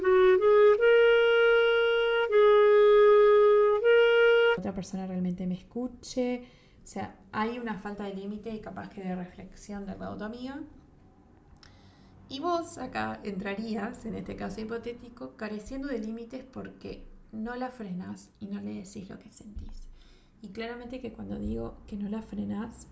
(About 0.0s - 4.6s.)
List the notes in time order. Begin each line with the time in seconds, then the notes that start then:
0.00 F#4
0.38 G#4
0.78 A#4
2.29 G#4
3.80 A#4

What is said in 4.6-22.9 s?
otra persona realmente me escuche. O sea, hay una falta de límite y capaz que de reflexión del lado de. Y vos acá entrarías, en este caso hipotético, careciendo de límites porque no la frenas y no le decís lo que sentís. Y claramente que cuando digo que no la frenás,